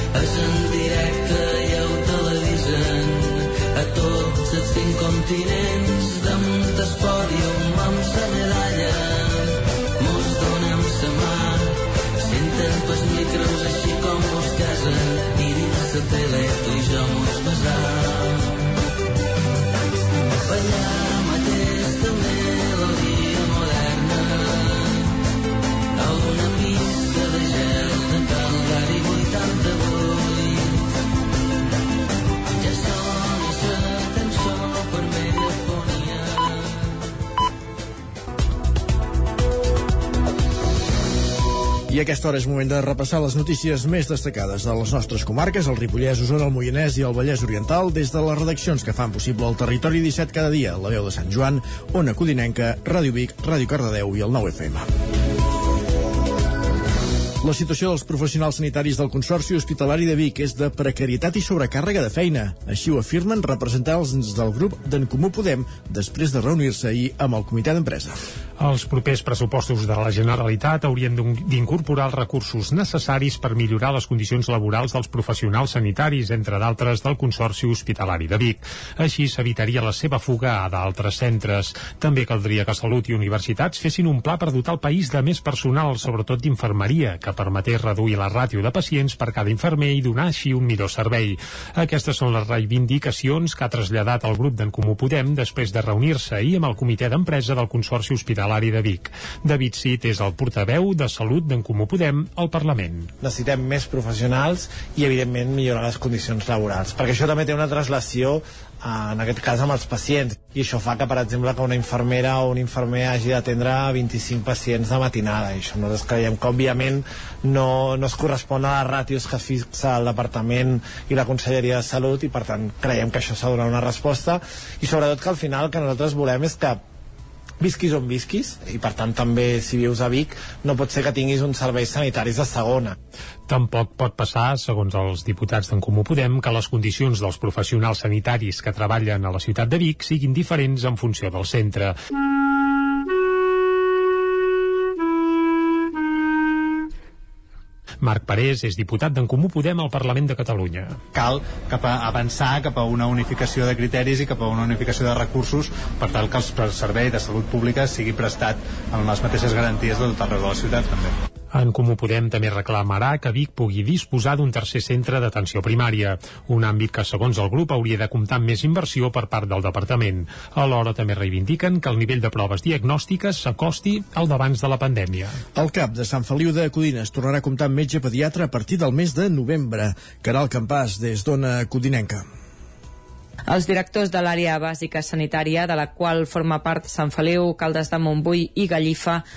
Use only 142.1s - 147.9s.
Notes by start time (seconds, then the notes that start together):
142.10 C#4
143.05 F#4
144.96 E4
145.91 D#4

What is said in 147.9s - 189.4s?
Marc Parés és diputat d'en Comú Podem al Parlament de Catalunya. cal cap a avançar cap a una unificació de criteris i cap a una unificació de recursos per tal que el servei de salut pública sigui prestat amb les mateixes garanties de tot arreu de la ciutat també. En Comú Podem també reclamarà que Vic pugui disposar d'un tercer centre d'atenció primària, un àmbit que, segons el grup, hauria de comptar amb més inversió per part del departament. Alhora també reivindiquen que el nivell de proves diagnòstiques s'acosti al d'abans de la pandèmia. El CAP de Sant Feliu de Codines tornarà a comptar amb metge pediatre a partir del mes de novembre. Caral Campàs, des d'Ona Codinenca. Els directors de l'àrea bàsica sanitària, de la qual forma part Sant Feliu, Caldes de Montbui i Gallifa,